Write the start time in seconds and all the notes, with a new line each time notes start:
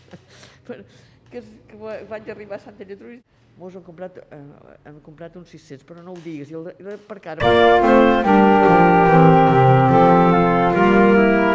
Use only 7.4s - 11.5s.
7.40 A#3 F4 D5
7.80 A3 C4 C5
8.22 G3 D4 G4 A#4
8.67 F3
9.06 E3 C4
9.47 C3
9.88 F3 A4
10.32 F4
10.73 G3 A#3 A#4
11.16 E4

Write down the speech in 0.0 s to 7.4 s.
per, que, que vaig arribar a Santa Lletrúria, mos han comprat, eh, hem comprat uns 600, però no ho digues, i el d'aparcar